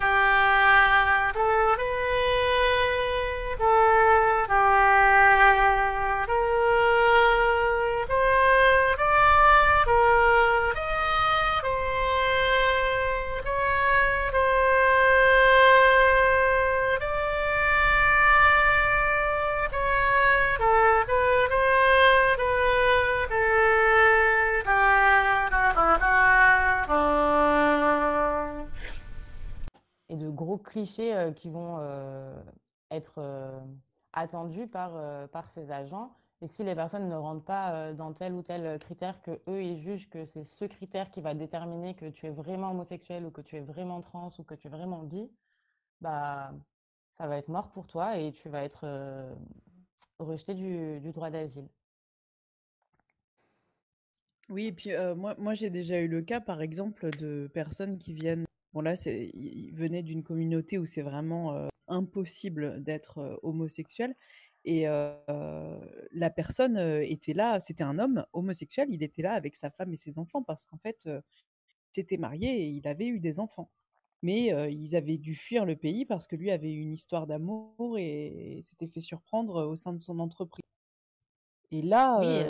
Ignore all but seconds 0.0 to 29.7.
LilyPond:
\new Staff \with { instrumentName = "oboe" } { \time 4/4 \tempo 4 = 67 g'4. a'8 b'2 | a'4 g'2 ais'4~ | ais'4 c''4 d''4 ais'4 | dis''4 c''2 cis''4 |
c''2. d''4~ | d''2 cis''4 a'8 b'8 | c''4 b'4 a'4. g'8~ | g'8 fis'16 e'16 fis'4 d'2 | }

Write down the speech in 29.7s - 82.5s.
gros clichés qui vont être attendus par, ces agents et si les personnes ne rentrent pas euh, dans tel ou tel critère que eux ils jugent que c'est ce critère qui va déterminer que tu es vraiment homosexuel ou que tu es vraiment trans ou que tu es vraiment bi, bah ça va être mort pour toi et tu vas être euh, rejeté du, droit d'asile. Oui, et puis euh, moi, moi j'ai déjà eu le cas, par exemple, de personnes qui viennent. Bon, là, ils venaient d'une communauté où c'est vraiment impossible d'être homosexuel. Et la personne était là, c'était un homme homosexuel, il était là avec sa femme et ses enfants parce qu'en fait, il s'était marié et il avait eu des enfants. Mais ils avaient dû fuir le pays parce que lui avait une histoire d'amour et s'était fait surprendre au sein de son entreprise. Et là,